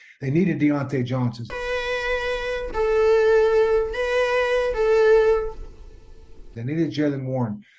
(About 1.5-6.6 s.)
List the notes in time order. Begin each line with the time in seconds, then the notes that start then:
1.50 B4
2.73 A4
3.93 B4
4.73 A4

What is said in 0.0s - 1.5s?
they needed Diontae Johnsons.